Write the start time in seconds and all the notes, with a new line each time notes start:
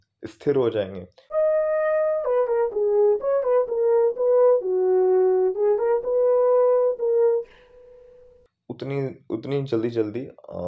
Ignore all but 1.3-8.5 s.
1.30 D#5
2.24 B4
2.47 A#4
2.72 G#4
3.20 C#5
3.43 B4
3.68 A#4
4.16 B4
4.61 F#4
5.54 G#4
5.78 A#4
6.03 B4
6.99 A#4